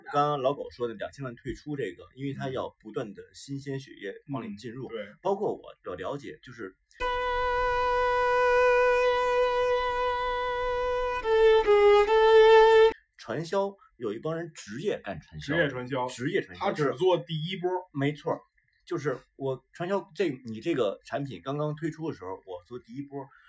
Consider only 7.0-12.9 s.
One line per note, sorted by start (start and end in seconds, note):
7.00 11.22 B4
11.22 11.64 A4
11.65 12.07 G#4
12.07 12.92 A4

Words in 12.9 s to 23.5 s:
传销有一帮人职业干传销，职业传销，职业传销，他只做第一波。没错，就是我传销这你这个产品刚刚推出的时候，我做第一波，